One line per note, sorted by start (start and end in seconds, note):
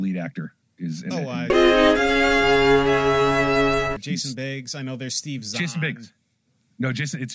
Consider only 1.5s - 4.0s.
1.50 1.96 C4
1.50 1.74 F4
1.50 3.96 G#4
1.50 1.95 D#5
1.74 1.96 D#4
1.95 3.97 C#4
1.95 2.41 C#4
1.95 2.85 F5
2.42 3.97 C#3
2.86 3.97 E5